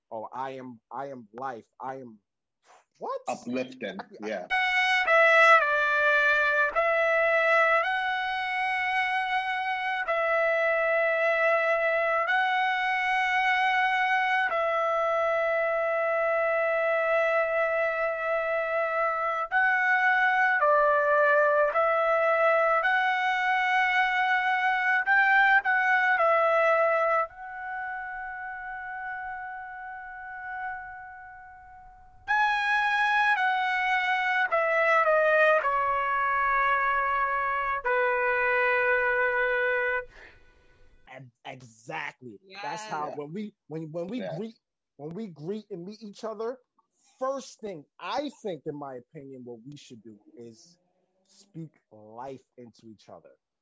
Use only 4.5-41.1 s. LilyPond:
\new Staff \with { instrumentName = "trumpet" } { \time 4/4 \tempo 4 = 54 fis''8 e''8 d''4 e''4 fis''4~ | fis''4 e''2 fis''4~ | fis''4 e''2.~ | e''4. fis''4 d''4 e''8~ |
e''8 fis''2 g''8 fis''8 e''8~ | e''8 fis''2.~ fis''8~ | fis''4 gis''4 fis''4 e''8 dis''8 | cis''2 b'2 | }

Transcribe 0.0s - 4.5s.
Or I am I am life. I am what? Uplifting. Yeah.